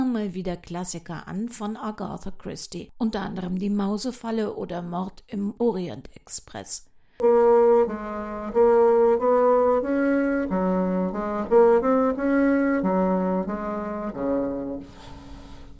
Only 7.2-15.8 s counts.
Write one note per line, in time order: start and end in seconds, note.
7.20 7.86 A#3
7.86 8.52 G#3
8.53 9.18 A#3
9.18 9.81 B3
9.81 10.47 C#4
10.49 11.12 F#3
11.12 11.45 G#3
11.49 11.80 A#3
11.80 12.13 C4
12.16 12.82 C#4
12.82 13.46 F#3
13.46 14.12 G#3
14.13 14.79 C#3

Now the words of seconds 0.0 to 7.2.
mal wieder Klassiker an von Agatha Christie, unter anderem Die Mausefalle oder Mord im Orient Express.